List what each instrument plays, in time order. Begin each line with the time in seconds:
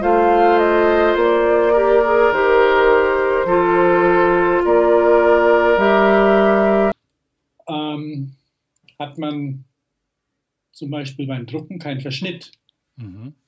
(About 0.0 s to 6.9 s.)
0.00 bassoon A3, clarinet F4, oboe C5, flute F5
0.58 flute D#5
1.15 bassoon A#3, flute D5
1.73 clarinet G4, oboe A#4
2.04 clarinet G#4
2.31 bassoon D#3, clarinet G4, flute C5
3.44 bassoon F3, clarinet F4, oboe A4
4.64 bassoon A#3, oboe A#4, flute D5
5.77 bassoon G3, clarinet G4, flute E5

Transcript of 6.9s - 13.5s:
ähm, hat man zum Beispiel beim Drucken keinen Verschnitt. Mhm.